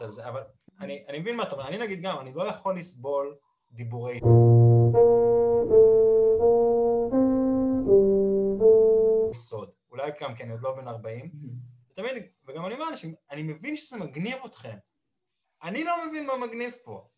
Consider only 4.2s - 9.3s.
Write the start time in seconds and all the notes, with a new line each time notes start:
4.23 A#2
4.93 A#3
5.69 A3
6.39 A#3
7.11 C4
7.86 G3
8.58 A3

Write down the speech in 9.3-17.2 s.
סוד, אולי גם כן, עוד לא בן 40, ותמיד, וגם אני אומר לאנשים, אני מבין שזה מגניב אתכם, אני לא מבין מה מגניב פה,